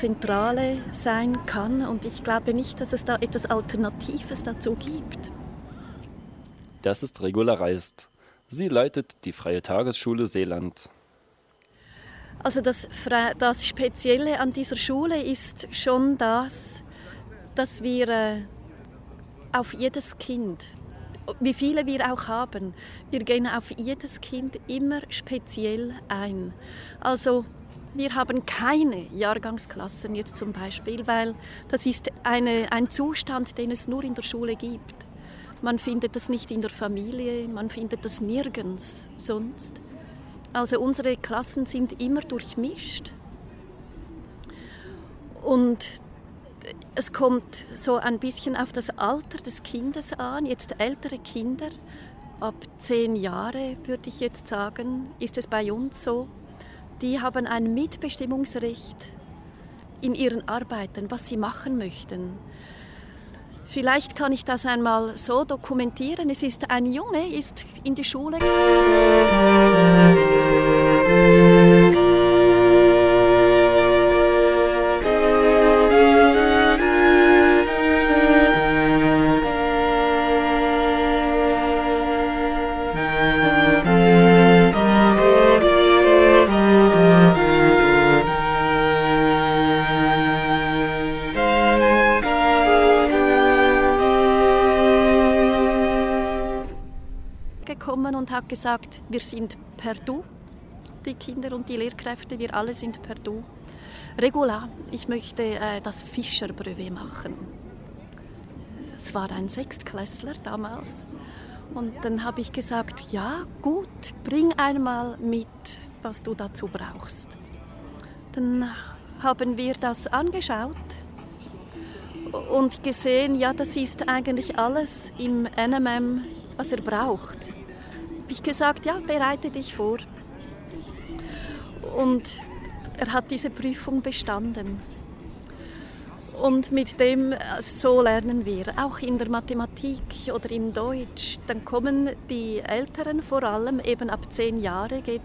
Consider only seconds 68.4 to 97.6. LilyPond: <<
  \new Staff \with { instrumentName = "violin" } { \time 4/4 \tempo 4 = 68 d''2 c''2 | d''2.~ d''8 dis''8~ | dis''8 f''8 fis''8 gis''4 g''4.~ | g''8 f''2.~ f''8~ |
f''8 g''4 f''4 dis''4 d''8~ | d''8 dis''4 f''4 g''4.~ | g''2 f''8 gis''8 f''4 | g''4 dis''2. | }
  \new Staff \with { instrumentName = "violin" } { \time 4/4 ais'2. a'4 | ais'2.~ ais'8 gis'8~ | gis'4. ais'2~ ais'8~ | ais'1~ |
ais'4. a'4 ais'8 c''8 d''8 | c''8 ais'2.~ ais'8~ | ais'2 c''4 ais'8 gis'8 | g'1 | }
  \new Staff \with { instrumentName = "viola" } { \time 4/4 f'4 g'2 f'4~ | f'2.~ f'8 dis'8~ | dis'8 cis'8 dis'8 f'4 dis'8 d'8 dis'8~ | dis'8 d'2.~ d'8~ |
d'8 dis'8 d'8 c'4 g'4 f'8~ | f'8 g'4 f'4 dis'4.~ | dis'2. d'4~ | d'4 c'2. | }
  \new Staff \with { instrumentName = "cello" } { \time 4/4 ais8 a8 g8 f8 dis4 f4 | ais,2~ ais,8 ais4 c'8~ | c'8 cis'4 d'4 dis'4 dis8~ | dis8 ais2.~ ais8~ |
ais8 dis4 f4 g8 a8 ais8 | a8 g8 f8 dis8 d8 dis4.~ | dis2 gis4 ais4 | b4 c'2. | }
>>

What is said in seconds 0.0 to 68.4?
Zentrale sein kann. Und ich glaube nicht, dass es da etwas Alternatives dazu gibt. Das ist Regula Reist. Sie leitet die Freie Tagesschule Seeland. Also das, das Spezielle an dieser Schule ist schon das, dass wir äh, auf jedes Kind, wie viele wir auch haben, wir gehen auf jedes Kind immer speziell ein. Also wir haben keine Jahrgangsklassen jetzt zum Beispiel, weil das ist eine, ein Zustand, den es nur in der Schule gibt. Man findet das nicht in der Familie, man findet das nirgends sonst. Also unsere Klassen sind immer durchmischt. Und es kommt so ein bisschen auf das Alter des Kindes an. Jetzt ältere Kinder, ab zehn Jahre würde ich jetzt sagen, ist es bei uns so, die haben ein Mitbestimmungsrecht in ihren Arbeiten, was sie machen möchten. Vielleicht kann ich das einmal so dokumentieren. Es ist ein Junge, ist in die Schule